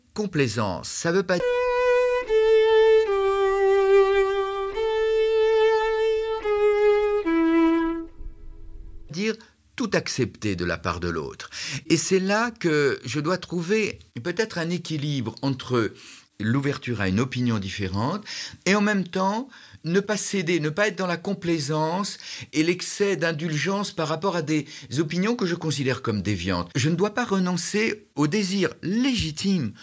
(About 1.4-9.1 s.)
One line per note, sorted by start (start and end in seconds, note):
1.40 2.23 B4
2.27 3.06 A4
3.06 4.73 G4
4.74 6.41 A4
6.43 7.24 G#4
7.24 8.07 E4